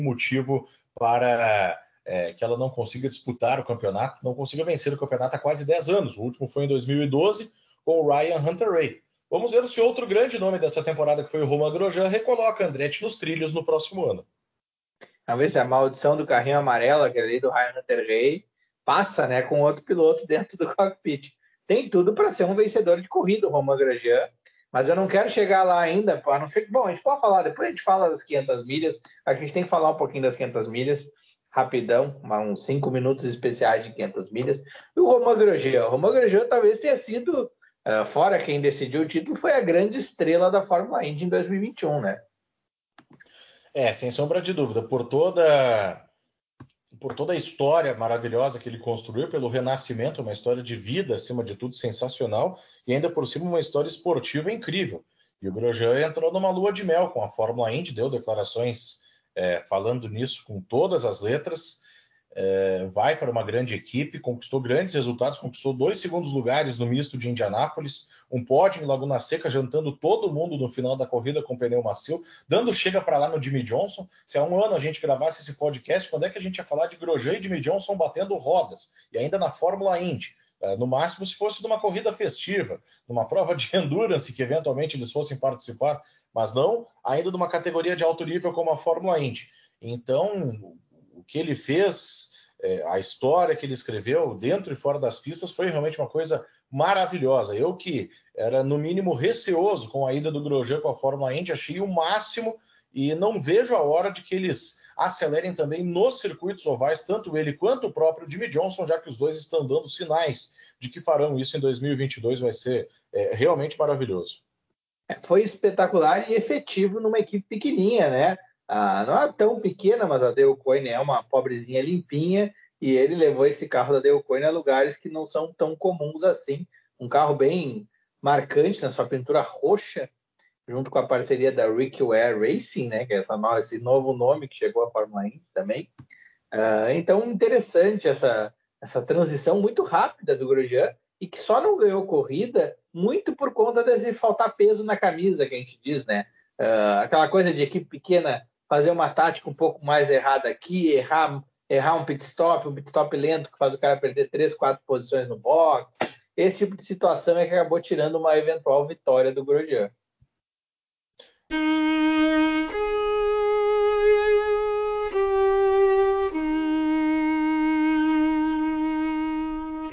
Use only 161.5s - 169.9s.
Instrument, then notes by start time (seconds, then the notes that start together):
violin
161.51 D#4
162.72 G#4
165.13 G4
166.32 D#4